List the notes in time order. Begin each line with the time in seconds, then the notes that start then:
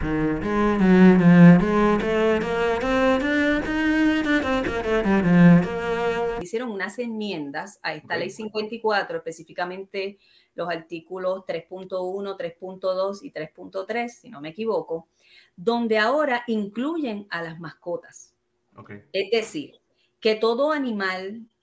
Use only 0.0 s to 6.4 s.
0.01 D#3
0.42 G#3
0.80 F#3
1.19 F3
1.59 G#3
2.01 A3
2.41 A#3
2.81 C4
3.20 D4
3.65 D#4
4.24 D4
4.43 C4
4.66 A#3
4.84 A3
5.04 G3
5.23 F3
5.63 A#3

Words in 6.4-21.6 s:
hicieron unas enmiendas a esta ley 54, específicamente los artículos 3.1, 3.2 y 3.3, si no me equivoco, donde ahora incluyen a las mascotas. Es decir, que todo animal